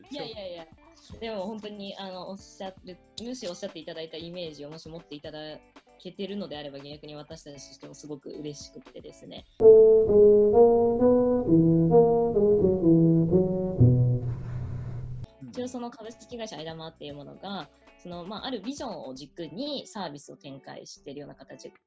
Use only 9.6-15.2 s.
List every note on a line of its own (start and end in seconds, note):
9.60 10.06 A3
10.07 10.53 G#3
10.53 10.99 A#3
10.99 11.45 B3
11.47 11.90 E3
11.90 12.34 A#3
12.34 12.57 G#3
12.60 12.81 F#3
12.81 13.28 E3
13.31 13.77 F#3
13.78 14.24 B2